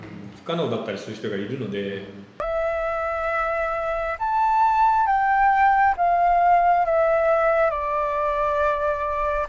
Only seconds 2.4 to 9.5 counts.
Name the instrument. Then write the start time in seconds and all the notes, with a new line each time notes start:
flute
2.40 E5
4.19 A5
5.06 G5
5.97 F5
6.85 E5
7.70 D5